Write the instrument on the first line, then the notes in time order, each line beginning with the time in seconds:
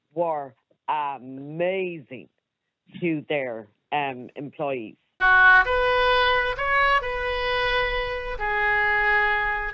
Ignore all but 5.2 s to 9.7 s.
oboe
5.20 F#4
5.65 B4
6.57 C#5
7.01 B4
8.39 G#4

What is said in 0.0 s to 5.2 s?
were amazing to their um, employees.